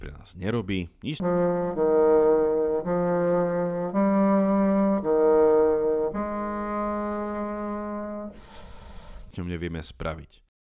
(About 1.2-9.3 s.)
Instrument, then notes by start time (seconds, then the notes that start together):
bassoon
1.20 F3
1.75 D#3
2.84 F3
3.92 G3
5.02 D#3
6.12 G#3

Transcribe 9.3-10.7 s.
s ňou nevieme spraviť.